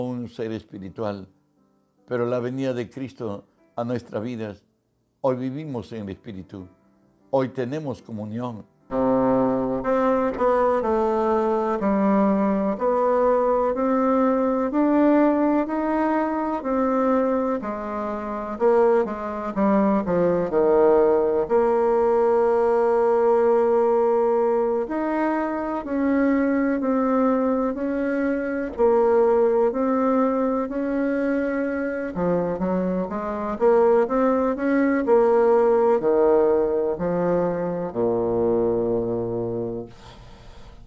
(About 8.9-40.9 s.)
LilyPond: \new Staff \with { instrumentName = "bassoon" } { \time 4/4 \tempo 4 = 62 c4 c'8 b8 a4 g4 | b4 c'4 d'4 dis'4 | c'4 gis4 ais8 gis8 g8 f8 | dis4 ais2.~ |
ais8 dis'4 cis'4 c'4 cis'8~ | cis'8 ais4 c'4 cis'4. | f8 fis8 gis8 ais8 c'8 cis'8 ais4 | dis4 f4 ais,2 | }